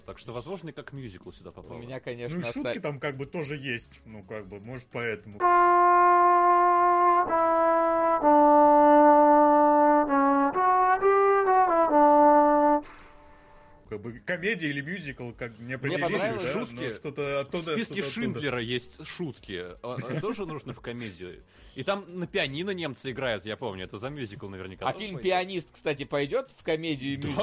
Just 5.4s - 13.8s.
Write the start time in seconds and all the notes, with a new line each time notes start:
5.40 F4
7.28 E4
8.21 D4
10.06 C#4
10.53 F#4
11.00 G4
11.46 F#4
11.68 E4
11.89 D4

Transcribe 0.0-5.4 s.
Так что, возможно, и как мюзикл сюда попал. У меня, конечно, Ну шутки там как бы тоже есть, ну как бы, может поэтому,